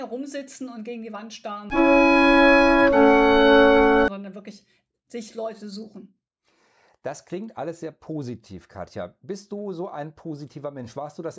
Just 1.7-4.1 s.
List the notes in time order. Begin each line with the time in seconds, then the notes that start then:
1.70 C#4 E4 C#5 G#5
2.89 A3 C#4 F#5